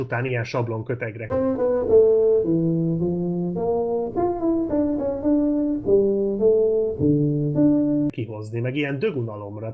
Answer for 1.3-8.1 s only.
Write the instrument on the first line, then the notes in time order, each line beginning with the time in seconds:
tuba
1.30 C4
1.57 B3
1.88 A3
2.44 E3
3.00 F3
3.55 A#3
4.16 F4
4.40 E4
4.69 D4
4.98 C#4
5.22 D4
5.86 G3
6.39 A3
6.99 D3
7.54 D4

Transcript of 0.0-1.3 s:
után ilyen sablonkötegre